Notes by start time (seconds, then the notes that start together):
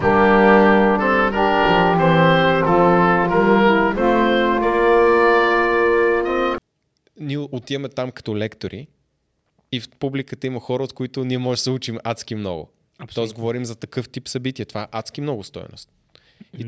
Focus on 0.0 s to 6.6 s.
0.00 G3 A#3 D4 G4
0.98 C4 A4
1.31 D4 G4 A#4
1.67 F3
1.96 E3 C4 C5
2.63 F3 F4 A4
3.27 G3 A#3 A#4
3.63 E4
3.94 A3 C4 F4 C5
4.60 A#3 D5
6.24 C4 D#5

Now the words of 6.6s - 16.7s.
ние отиваме там като лектори и в публиката има хора, от които ние може да се учим адски много. Тоест говорим за такъв тип събития. Това е адски много стоеност. И Да.